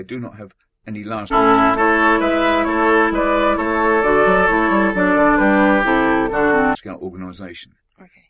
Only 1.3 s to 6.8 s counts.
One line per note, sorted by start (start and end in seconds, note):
1.30 1.74 A2
1.30 1.76 C#4
1.30 1.76 E4
1.30 1.73 A4
1.74 2.19 A3
1.74 4.03 E4
1.74 2.19 A4
1.74 2.20 C#5
2.19 2.66 G#3
2.19 2.65 B4
2.19 2.64 E5
2.64 3.11 A3
2.64 3.13 A4
2.64 3.09 C#5
3.11 3.56 G#3
3.11 3.57 B4
3.11 3.58 D5
3.57 4.03 A3
3.57 5.38 A4
3.57 4.01 C#5
4.01 4.25 D3
4.01 4.48 F#4
4.01 4.47 D5
4.25 4.48 F#3
4.47 4.69 A3
4.47 4.93 E4
4.47 4.92 C#5
4.69 4.92 G3
4.94 5.15 F#3
4.94 5.83 D4
4.94 5.37 D5
5.15 5.38 D3
5.37 5.83 G3
5.37 6.29 G4
5.37 5.82 B4
5.83 6.28 C3
5.83 6.28 E4
5.83 6.75 A4
6.31 6.75 D3
6.31 6.53 D4
6.31 6.75 F#4
6.53 6.75 C4